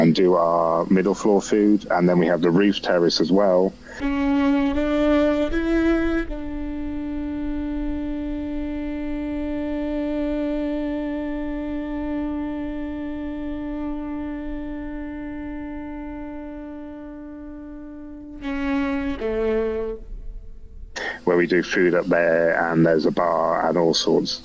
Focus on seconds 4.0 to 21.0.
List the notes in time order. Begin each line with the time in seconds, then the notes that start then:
4.00 C#4
4.75 D4
5.51 E4
6.28 D4
18.41 C#4
19.20 A3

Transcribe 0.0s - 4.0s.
and do our middle floor food, and then we have the roof terrace as well,